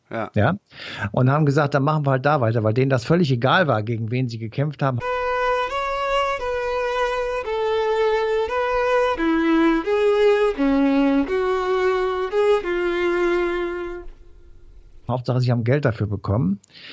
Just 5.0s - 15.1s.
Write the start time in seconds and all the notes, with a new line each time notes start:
5.00 B4
5.69 C#5
6.39 B4
7.45 A4
8.48 B4
9.17 E4
9.84 G#4
10.57 C#4
11.27 F#4
12.31 G#4
12.63 F4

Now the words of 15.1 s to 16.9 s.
Hauptsache, sie haben Geld dafür bekommen.